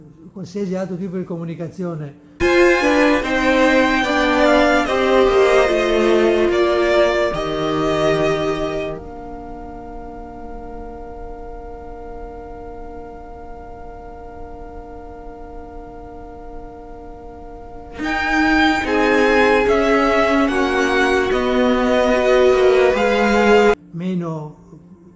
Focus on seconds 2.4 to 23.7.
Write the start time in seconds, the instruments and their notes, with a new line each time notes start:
2.40 viola F4, cello F4, violin C5 G#5
2.80 viola D4, violin B4
3.22 cello C4, viola D#4, violin C5 G5
4.02 cello B3, viola D4, violin D5
4.44 violin F5
4.85 cello C4, viola G4, violin C5 D#5
5.27 cello A#3
5.67 cello A3, viola F4
6.48 cello A#3, violin A#4 D5
7.33 cello D#3, viola G4, violin D#5
8.96 cello A#3, viola D4, violin F5
17.99 cello D#4, viola D#4, violin G5
18.83 cello C4, violin G#4 G#5
19.65 viola C#4, cello C#4, violin E5
20.48 cello A#3, violin F#4 F#5
21.31 cello B3, viola B3, violin D#5
22.13 viola F#4, violin B4
22.52 cello A#3
22.93 cello G#3, viola G#4, violin F5